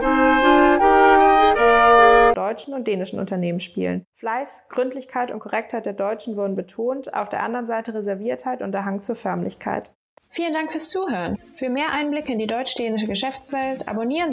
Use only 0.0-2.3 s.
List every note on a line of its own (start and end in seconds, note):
0.00 0.41 C4
0.00 0.40 D#4
0.00 0.78 C5
0.00 0.78 G#5
0.41 0.80 D4
0.41 0.80 F4
0.78 1.56 D#4
0.78 1.38 G4
0.78 1.18 A#4
0.78 1.56 G5
1.19 1.54 D#5
1.38 1.55 G#4
1.54 2.34 A#3
1.54 1.94 A#4
1.54 2.32 D5
1.54 2.34 F5
1.97 2.34 G#4